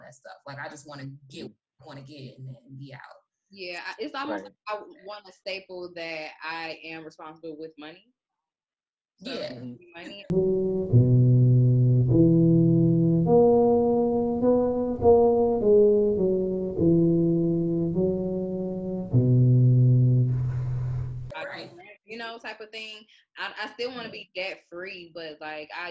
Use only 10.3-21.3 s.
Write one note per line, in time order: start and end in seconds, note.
10.30 10.89 F#3
10.91 12.09 B2
12.10 13.25 E3
13.25 14.41 A#3
14.41 15.00 B3
15.01 15.60 A#3
15.60 16.17 G#3
16.17 16.75 F#3
16.78 17.94 E3
17.94 19.12 F#3
19.12 20.30 B2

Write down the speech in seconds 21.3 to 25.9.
right. you know, type of thing. I, I still want to be debt free, but like I